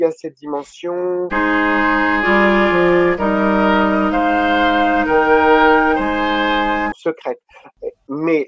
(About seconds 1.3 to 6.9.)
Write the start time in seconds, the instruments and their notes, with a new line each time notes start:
1.30 bassoon G#3, clarinet D#4, oboe G#4, flute C5
2.22 bassoon G3, clarinet F4, flute D5
2.70 bassoon F3
3.18 bassoon G3, clarinet D#4, oboe A#4, flute D#5
4.11 bassoon G#3, oboe C5, flute F5
5.05 bassoon D#3, oboe A#4, flute G5
5.95 bassoon G#3, oboe C5, flute G#5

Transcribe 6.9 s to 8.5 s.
secrète. Mais